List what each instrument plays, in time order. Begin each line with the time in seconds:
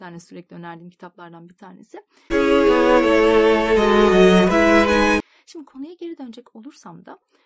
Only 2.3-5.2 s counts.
2.30 cello C#4, viola E4, violin G#4 C#5
2.67 cello B3
3.01 cello A3, violin A4
3.76 cello G#3, viola F#4, violin D#5
4.11 cello F#3
4.46 cello G#3, viola E4, violin B4 E5
4.88 viola D#4, violin G#5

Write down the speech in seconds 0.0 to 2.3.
tanesi, sürekli önerdiğim kitaplardan bir tanesi.